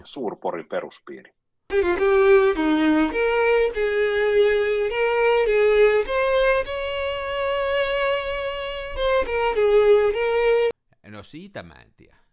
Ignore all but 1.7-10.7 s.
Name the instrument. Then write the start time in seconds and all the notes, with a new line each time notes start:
violin
1.70 G4
1.82 F4
1.98 G4
2.55 D#4
3.12 A#4
3.74 G#4
4.90 A#4
5.46 G#4
6.06 C5
6.65 C#5
8.96 C5
9.26 A#4
9.55 G#4
10.13 A#4